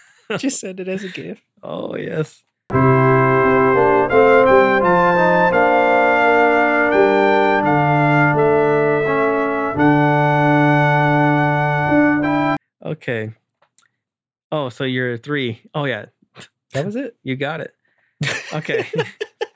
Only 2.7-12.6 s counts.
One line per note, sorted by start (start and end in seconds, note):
2.70 3.43 C3
2.70 3.75 E4
2.70 4.08 G4
2.70 4.09 C5
3.43 3.74 C4
3.74 4.09 A#3
3.74 4.10 D4
4.08 4.46 A3
4.08 4.80 C4
4.08 6.20 C5
4.08 4.44 F5
4.45 4.83 G3
4.45 4.81 G5
4.80 5.50 F3
4.80 5.15 F4
4.80 5.52 A5
5.15 5.51 D#4
5.50 6.92 A#3
5.50 9.04 D4
5.50 6.91 F5
6.23 7.64 A#4
6.91 7.63 G3
6.91 7.61 G5
7.63 8.33 D3
7.63 12.57 A4
7.63 8.35 F5
8.33 9.74 A3
8.33 9.78 E5
9.06 9.74 C#4
9.74 11.87 D3
9.74 12.21 D4
9.74 12.22 F#5
11.88 12.57 D4
12.22 12.57 E4
12.22 12.57 G5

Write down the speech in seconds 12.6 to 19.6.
Okay. Oh, so you're three. Oh yeah, That was it. you got it. Okay.